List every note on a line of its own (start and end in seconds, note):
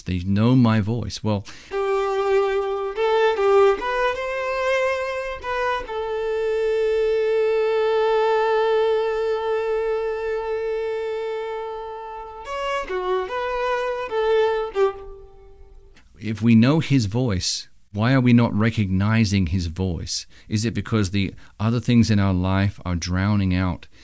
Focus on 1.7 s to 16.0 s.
1.71 2.95 G4
2.95 3.36 A4
3.36 3.78 G4
3.80 4.15 B4
4.15 5.39 C5
5.42 5.83 B4
5.87 12.45 A4
12.45 12.86 C#5
12.89 13.28 F#4
13.28 14.09 B4
14.09 14.71 A4
14.74 14.94 G4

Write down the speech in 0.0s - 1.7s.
They know my voice. Well,